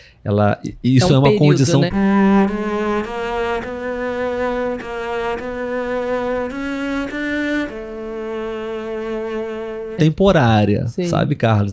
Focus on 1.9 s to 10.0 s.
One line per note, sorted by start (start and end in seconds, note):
1.92 2.48 G3
2.48 3.04 G#3
3.04 3.62 A#3
3.64 4.79 B3
4.80 5.38 A#3
5.39 6.50 B3
6.50 7.08 C#4
7.11 7.68 D4
7.69 9.98 A3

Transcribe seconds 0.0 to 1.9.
ela, isso é, um é uma período, condição né?